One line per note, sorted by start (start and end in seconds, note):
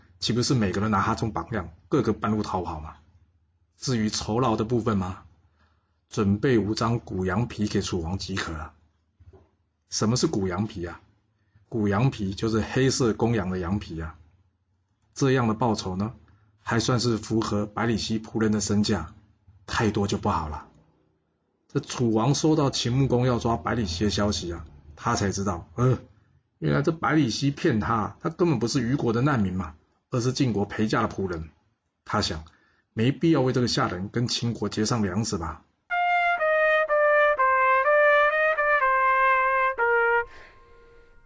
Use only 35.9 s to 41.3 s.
35.90 36.38 F5
36.38 36.86 D#5
36.88 37.36 D5
37.37 37.84 C5
37.84 38.30 D5
38.30 38.54 D#5
38.56 38.80 D5
38.80 39.76 C5
39.78 40.26 A#4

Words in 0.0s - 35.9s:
岂不是每个人拿他做榜样，个个半路逃跑吗？至于酬劳的部分吗，准备五张古羊皮给楚王即可了。什么是古羊皮啊？古羊皮就是黑色公羊的羊皮啊。这样的报酬呢，还算是符合百里奚仆人的身价，太多就不好了。这楚王收到秦穆公要抓百里奚的消息啊，他才知道，呃，原来这百里奚骗他，他根本不是虞国的难民嘛，而是晋国陪嫁的仆人。他想，没必要为这个下人跟秦国结上梁子吧，